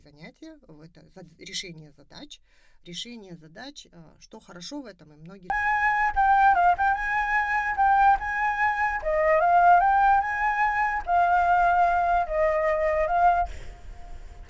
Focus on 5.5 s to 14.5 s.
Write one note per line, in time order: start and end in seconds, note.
5.50 6.11 G#5
6.15 6.54 G5
6.54 6.75 F5
6.77 6.93 G5
6.93 7.75 G#5
7.76 8.17 G5
8.19 9.01 G#5
9.02 9.40 D#5
9.40 9.79 F5
9.79 10.20 G5
10.21 11.02 G#5
11.06 12.26 F5
12.26 13.07 D#5
13.07 13.47 F5